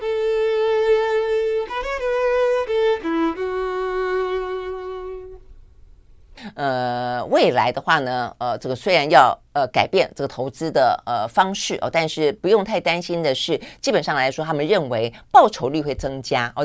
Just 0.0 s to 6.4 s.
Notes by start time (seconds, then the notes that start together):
0.00 A4
1.68 B4
1.83 C#5
1.99 B4
2.66 A4
3.03 E4
3.36 F#4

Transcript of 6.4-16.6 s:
呃未来的话呢，呃这个虽然要呃改变这个投资的呃方式哦，但是不用太担心的是，基本上来说，他们认为报酬率会增加哦。